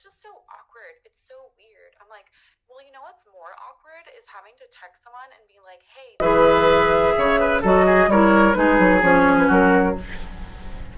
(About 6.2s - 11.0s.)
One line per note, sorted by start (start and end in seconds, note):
6.20 7.13 E3
6.20 7.61 G#4
6.20 7.13 B4
6.20 7.61 E5
7.17 7.63 C#3
7.17 7.40 C#5
7.40 7.61 B4
7.61 8.07 F#3
7.61 8.10 F#4
7.61 7.85 A4
7.61 8.10 D#5
7.86 8.09 G#4
8.07 8.54 G3
8.07 8.53 E4
8.07 8.57 A#4
8.07 8.53 C#5
8.53 8.79 G#3
8.53 9.00 D#4
8.53 9.47 G#4
8.53 9.00 B4
8.79 9.02 F#3
9.02 9.48 F3
9.02 9.95 C#4
9.02 9.37 C#5
9.38 9.50 B4
9.47 9.96 F#3
9.47 9.93 F#4
9.47 9.97 A#4